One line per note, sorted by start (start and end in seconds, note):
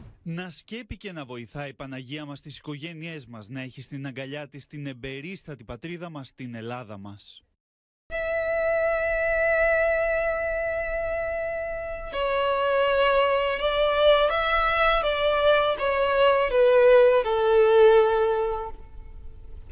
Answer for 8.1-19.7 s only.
8.10 12.12 E5
12.12 13.59 C#5
13.59 14.30 D5
14.30 15.03 E5
15.03 15.76 D5
15.78 16.50 C#5
16.50 17.23 B4
17.23 18.70 A4